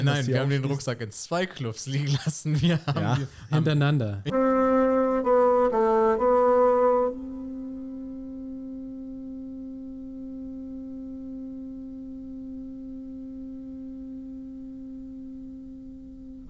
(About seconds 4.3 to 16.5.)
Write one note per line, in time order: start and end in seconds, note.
4.30 5.23 C4
5.23 5.70 B3
5.71 6.17 A3
6.17 7.10 B3
7.10 16.47 C4